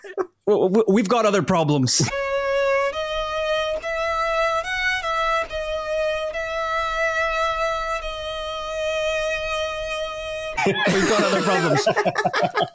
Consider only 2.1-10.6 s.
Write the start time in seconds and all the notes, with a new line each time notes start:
2.10 C#5
2.92 D#5
3.82 E5
4.63 F#5
5.02 E5
5.49 D#5
6.33 E5
8.01 D#5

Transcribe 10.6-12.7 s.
We've got other problems.